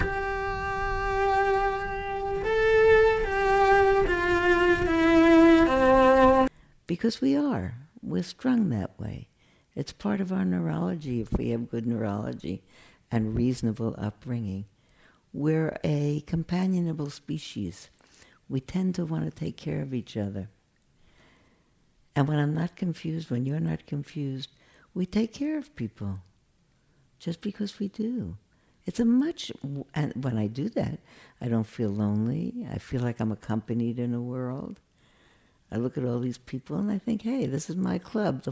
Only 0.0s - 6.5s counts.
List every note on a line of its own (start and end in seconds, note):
0.00 2.43 G4
2.43 3.24 A4
3.24 4.05 G4
4.07 4.86 F4
4.86 5.66 E4
5.66 6.48 C4